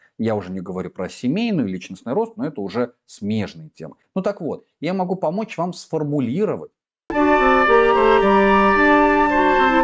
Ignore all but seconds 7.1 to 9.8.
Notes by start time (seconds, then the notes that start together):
7.10 D4 F#4 D5 A5
7.39 C4
7.66 A#3 G4 A#5
7.94 A3 C5
8.20 G3 D5
8.74 D4 A5
9.29 F#4 C5
9.58 C4
9.68 E4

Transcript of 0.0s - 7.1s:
Я уже не говорю про семейную личностный рост, но это уже смежные темы. Ну так вот, я могу помочь вам сформулировать